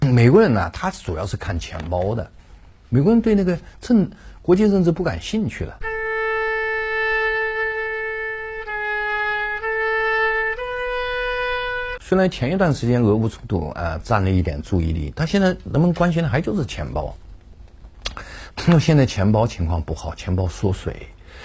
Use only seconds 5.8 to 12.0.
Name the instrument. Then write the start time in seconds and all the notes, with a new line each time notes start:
oboe
5.83 A4
8.66 G#4
9.61 A4
10.57 B4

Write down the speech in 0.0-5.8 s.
美国人呢，他主要是看钱包的，美国人对那个政。国际政治不感兴趣了。